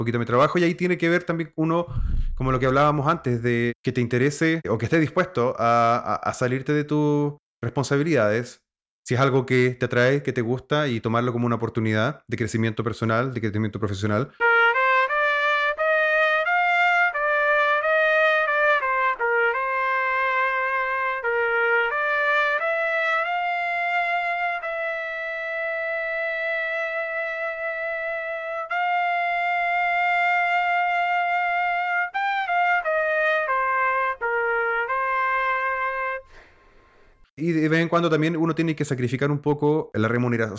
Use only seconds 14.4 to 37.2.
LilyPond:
\new Staff \with { instrumentName = "trumpet" } { \time 4/4 \tempo 4 = 88 ais'8 c''8 d''4 dis''4 f''4 | d''4 dis''4 d''8 c''8 ais'8 c''8~ | c''2 ais'4 d''4 | e''4 f''2 e''4~ |
e''1~ | e''4 f''2.~ | f''2 g''8 f''8 dis''4 | c''4 ais'4 c''2 | }